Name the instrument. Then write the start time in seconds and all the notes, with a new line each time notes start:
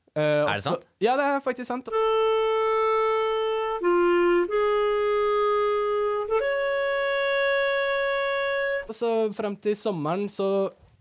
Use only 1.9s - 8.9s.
clarinet
1.90 A4
3.81 F4
4.48 G#4
6.28 A4
6.40 C#5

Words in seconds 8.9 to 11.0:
Og så fram til sommeren så